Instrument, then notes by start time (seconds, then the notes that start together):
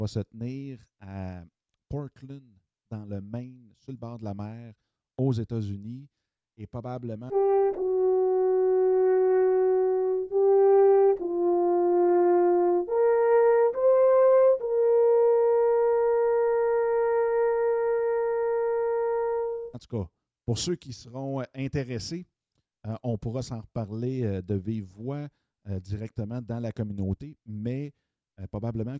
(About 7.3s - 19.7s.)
horn
7.30 G4
7.76 F#4
10.30 G4
11.19 F4
12.87 A#4
13.73 C5
14.60 A#4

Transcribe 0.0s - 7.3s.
va se tenir à Portland, dans le Maine, sur le bord de la mer, aux États-Unis. Et probablement,